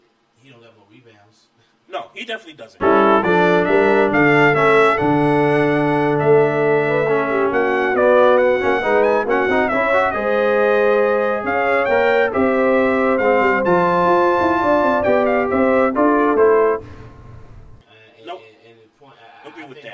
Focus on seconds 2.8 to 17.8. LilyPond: <<
  \new Staff \with { instrumentName = "trumpet" } { \time 4/4 \tempo 4 = 137 a'4 d''4 e''4 f''4 | e''4 fis''2~ fis''8. e''16~ | e''2~ e''8. fis''4 d''16~ | d''8. fis''4. gis''8 fis''4 e''16~ |
e''8. dis''2. f''16~ | f''8. g''4 e''2 f''16~ | f''8. a''2.~ a''16 | g''8 f''8 e''4 d''4 c''4 | }
  \new Staff \with { instrumentName = "horn" } { \time 4/4 e'4 a'4 ais'4 a'4~ | a'1~ | a'4~ a'16 b'8 a'8 g'8 fis'4~ fis'16~ | fis'4.~ fis'16 b'4 fis'4 cis''16~ |
cis''8. c''2. cis''16~ | cis''4.~ cis''16 c''2~ c''16~ | c''2. d''4~ | d''4 c''4 a'2 | }
  \new Staff \with { instrumentName = "trombone" } { \time 4/4 cis'4 d'2. | cis'4 d'2.~ | d'4.~ d'16 cis'2 b16~ | b4~ b16 cis'8 dis'4 cis'8 dis'8 e'16~ |
e'16 fis'8 gis'2.~ gis'16~ | gis'8. ais'4 g'2 c'16~ | c'8. f'2.~ f'16 | g'2 f'4 e'4 | }
  \new Staff \with { instrumentName = "tuba" } { \time 4/4 g4 f4 g4 d4 | a4 d2~ d8. a16~ | a2~ a8. ais4 b16~ | b4~ b16 ais8 gis4 ais8 c'8 cis'16~ |
cis'8. gis2. cis'16~ | cis'8. ais4 c'2 gis16~ | gis16 g8 f4 f'8. e'8 d'8 c'8 | b4 c'4 d'4 a4 | }
>>